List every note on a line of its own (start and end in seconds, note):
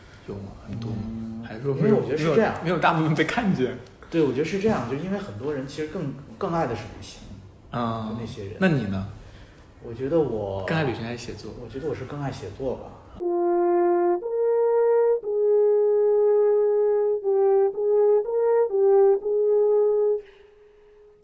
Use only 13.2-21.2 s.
13.20 14.20 F4
14.21 15.21 A#4
15.22 17.22 G#4
17.22 17.72 G4
17.73 18.23 G#4
18.25 18.69 A#4
18.69 19.19 G4
19.21 20.21 G#4